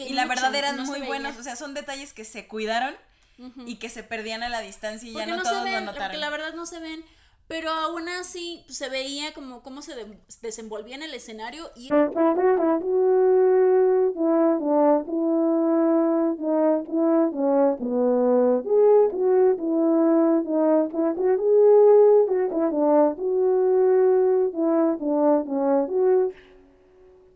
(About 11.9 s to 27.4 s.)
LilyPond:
\new Staff \with { instrumentName = "horn" } { \time 4/4 \tempo 4 = 133 d'8 e'8 fis'8 e'8 fis'2~ | fis'4 e'4 d'4 e'4~ | e'2 dis'4 e'4 | cis'4 b2 gis'4 |
fis'4 e'2 dis'4 | e'8 fis'8 gis'2 fis'8 e'8 | d'4 fis'2. | e'4 d'4 cis'4 fis'4 | }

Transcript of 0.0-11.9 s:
Y la mucho, verdad eran no muy buenos. O sea, son detalles que se cuidaron y que se perdían a la distancia y ya Porque no, no, todos se ven, lo porque notaron. la verdad no se ven. Pero aún así pues, se veía como cómo se de- desenvolvía en el escenario y